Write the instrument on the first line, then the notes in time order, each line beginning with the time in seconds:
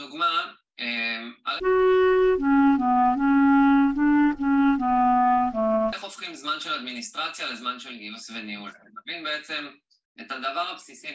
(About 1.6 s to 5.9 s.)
clarinet
1.60 F#4
2.37 C#4
2.77 B3
3.15 C#4
3.93 D4
4.38 C#4
4.77 B3
5.52 A3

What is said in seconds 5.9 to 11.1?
איך הופכים זמן של אדמיניסטרציה לזמן של גיוס וניהול. נבין בעצם את הדבר הבסיסי